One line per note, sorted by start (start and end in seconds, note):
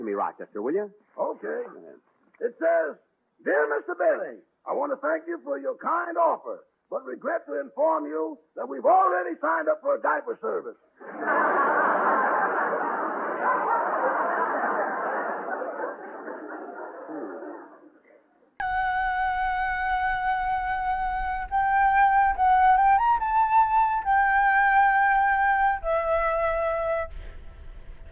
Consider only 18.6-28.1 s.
18.60 21.47 F#5
21.50 22.35 G5
22.35 22.77 F#5
22.77 22.97 G5
22.97 23.19 A#5
23.19 24.04 A5
24.04 25.82 G5
25.82 27.09 E5